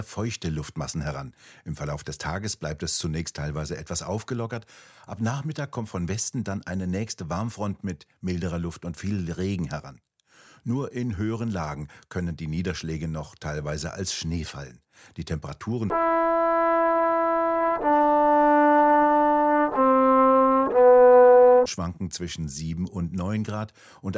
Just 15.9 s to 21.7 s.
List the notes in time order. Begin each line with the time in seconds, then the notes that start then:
15.90 E4
17.80 D4
19.75 C4
20.71 B3